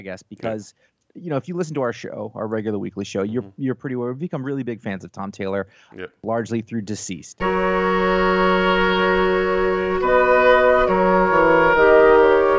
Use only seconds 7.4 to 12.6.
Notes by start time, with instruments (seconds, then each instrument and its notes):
7.40 bassoon F#3, clarinet F#4, oboe A#4, flute C#5
10.00 bassoon B3, oboe B4, flute D#5
10.87 bassoon F#3, oboe A#4, flute C#5
11.30 bassoon E3
11.74 bassoon D#3, clarinet G4, flute D#5
12.20 flute C#5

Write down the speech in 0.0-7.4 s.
guess, because you know if you listen to our show, our regular weekly show, you're you're pretty well. We've become really big fans of Tom Taylor, Yep. largely through DCeased,